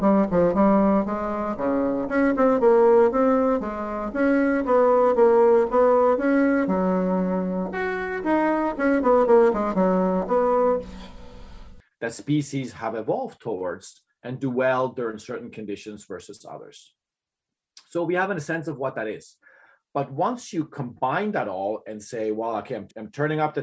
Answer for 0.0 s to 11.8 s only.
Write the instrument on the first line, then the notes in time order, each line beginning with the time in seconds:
bassoon
0.00 G3
0.31 F3
0.54 G3
1.05 G#3
1.56 C#3
2.08 C#4
2.36 C4
2.60 A#3
3.11 C4
3.60 G#3
4.13 C#4
4.65 B3
5.15 A#3
5.70 B3
6.17 C#4
6.67 F#3
7.72 F#4
8.23 D#4
8.77 C#4
9.01 B3
9.26 A#3
9.53 G#3
9.74 F#3
10.27 B3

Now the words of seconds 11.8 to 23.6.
that species have evolved towards and do well during certain conditions versus others. So we have a sense of what that is. But once you combine that all and say, well, okay, I'm, I'm turning up the